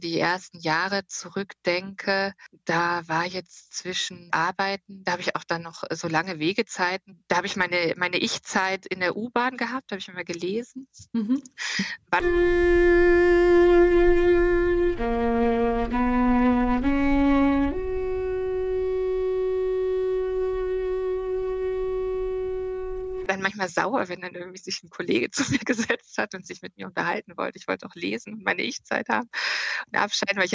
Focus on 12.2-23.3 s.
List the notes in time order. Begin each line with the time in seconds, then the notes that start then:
12.20 F4
14.98 A#3
15.91 B3
16.82 C#4
17.71 F#4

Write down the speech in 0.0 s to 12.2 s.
die ersten Jahre zurückdenke, da war jetzt zwischen Arbeiten, da habe ich auch dann noch so lange Wegezeiten, da habe ich meine, meine Ich-Zeit in der U-Bahn gehabt, habe ich immer gelesen. Mhm. War